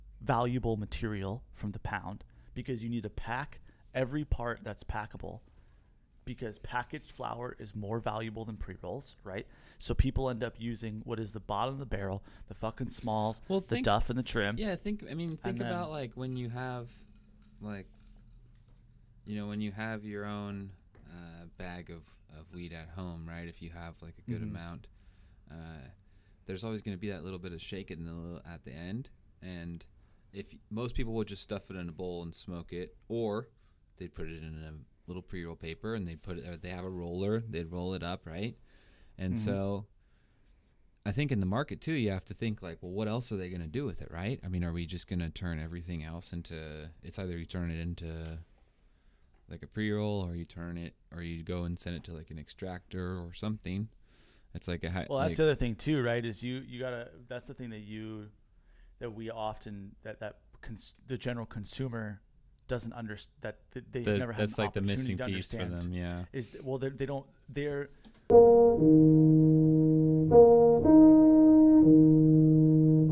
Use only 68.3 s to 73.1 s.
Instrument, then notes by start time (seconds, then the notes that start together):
tuba
68.30 A#3
68.77 D#3
70.31 A#3
70.84 D#4
71.82 D#3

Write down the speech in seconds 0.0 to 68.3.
valuable material from the pound because you need to pack every part that's packable because packaged flower is more valuable than pre-rolls, right? So people end up using what is the bottom of the barrel, the fucking smalls, Well, the duff and the trim. Yeah, think. I mean, think then- about like when you have, like, you know, when you have your own uh, bag of, of weed at home, right? If you have like a good Mhm. amount, uh, there's always going to be that little bit of shake in the little, at the end, and if most people would just stuff it in a bowl and smoke it, or they'd put it in a little pre-roll paper and they'd put it. Or they have a roller, they'd roll it up, right? And Mhm. so I think in the market too, you have to think like, well, what else are they going to do with it, right? I mean, are we just going to turn everything else into? It's either you turn it into like a pre-roll, or you turn it, or you go and send it to like an extractor or something. It's like a hi- Well, that's like- the other thing too, right? Is you you gotta. That's the thing that you that we often that that cons- the general consumer doesn't understand that th- they've The- never had that's like the missing piece for them. Yeah. is well they're, don't they're